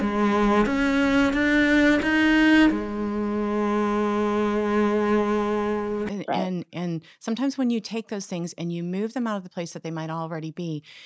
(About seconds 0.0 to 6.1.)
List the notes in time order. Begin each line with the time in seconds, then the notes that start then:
0.00 G#3
0.66 C#4
1.33 D4
2.02 D#4
2.70 G#3